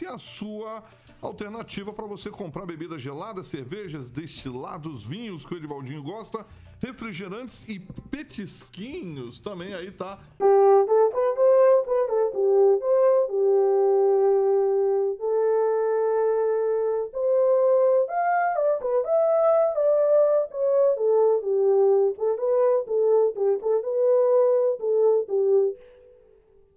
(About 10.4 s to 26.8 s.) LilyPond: \new Staff \with { instrumentName = "horn" } { \time 4/4 \tempo 4 = 125 g'4 a'8 b'8 c''4 b'8 a'8 | g'4 c''4 g'2~ | g'2 a'2~ | a'2 c''2 |
f''4 d''8 b'8 e''4. d''8~ | d''4 cis''4 a'4 g'4~ | g'8 a'8 b'4 a'4 g'8 a'8 | b'2 a'4 g'4 | }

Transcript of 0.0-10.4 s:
a sua alternativa para você comprar bebidas geladas, cervejas, destilados, vinhos que o Edivaldinho gosta, refrigerantes e petisquinhos também aí tá